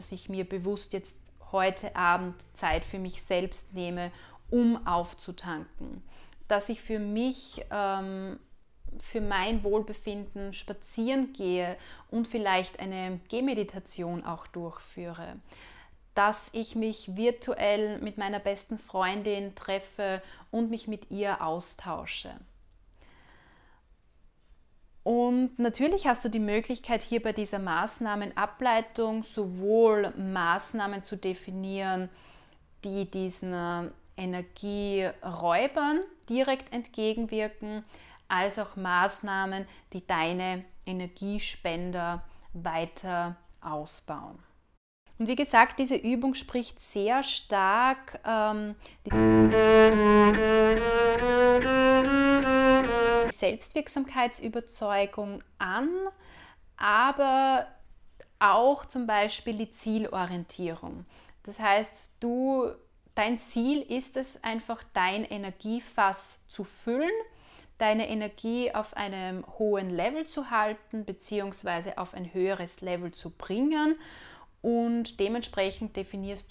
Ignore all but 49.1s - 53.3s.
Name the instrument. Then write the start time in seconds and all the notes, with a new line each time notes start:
cello
49.12 A2
49.51 A3
49.92 G#3
50.35 A3
50.77 A#3
51.19 B3
51.63 C4
52.05 C#4
52.42 C4
52.84 A#3